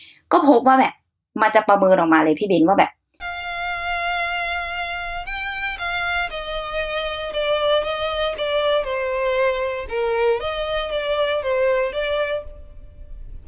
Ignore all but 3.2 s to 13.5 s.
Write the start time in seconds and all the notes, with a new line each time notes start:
3.20 F5
5.25 G5
5.78 F5
6.30 D#5
7.33 D5
7.83 D#5
8.37 D5
8.83 C5
9.89 A#4
10.40 D#5
10.91 D5
11.42 C5
11.92 D5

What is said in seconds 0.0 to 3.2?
ก็พบว่าแบบมันจะประเมินออกมาเลยพี่เบนว่าแบบ